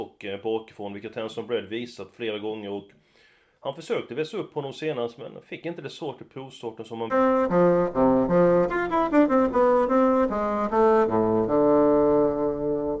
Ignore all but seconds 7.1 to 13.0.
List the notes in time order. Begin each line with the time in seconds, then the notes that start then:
7.10 C4
7.49 F3
7.93 C3
8.27 F3
8.69 F4
8.90 E4
9.11 D4
9.28 C4
9.52 B3
9.88 C4
10.29 G#3
10.70 A3
11.07 A2
11.47 D3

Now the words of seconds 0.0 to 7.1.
och eh, bakifrån, vilket Handsome Bread visat flera gånger. Och han försökte vässa upp honom senast, men fick inte det så till provstarten som han